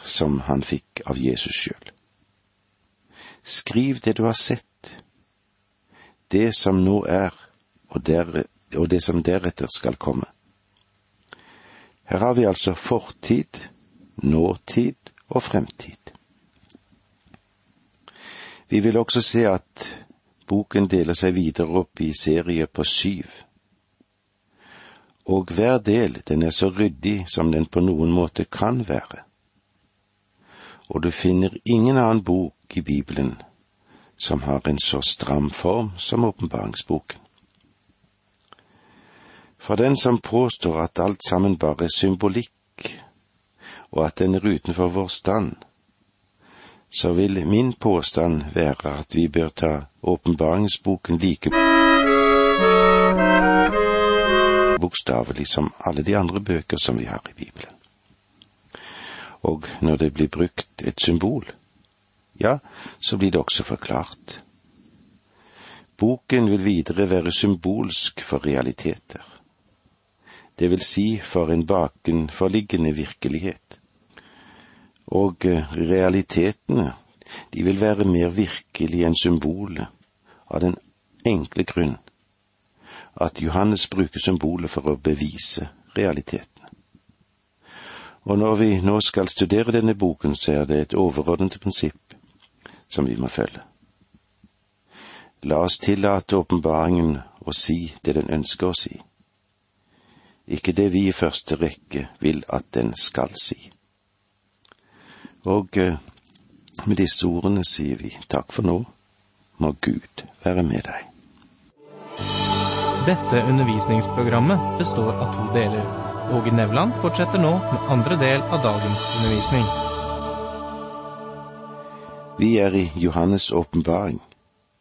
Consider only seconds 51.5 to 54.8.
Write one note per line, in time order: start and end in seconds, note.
51.50 52.57 C#4
51.50 52.01 E4
51.50 52.05 D#5
51.50 52.58 E5
52.02 52.56 G#4
52.02 53.14 C#5
52.57 53.66 F#3
52.57 53.12 A4
52.57 53.13 D#5
53.15 53.69 D#4
53.15 53.41 C5
53.15 53.40 E5
53.40 53.69 A#4
53.40 53.67 F#5
53.67 54.76 G#3
53.67 54.24 G#4
53.67 54.77 C5
53.67 54.77 D#5
54.24 54.77 F#4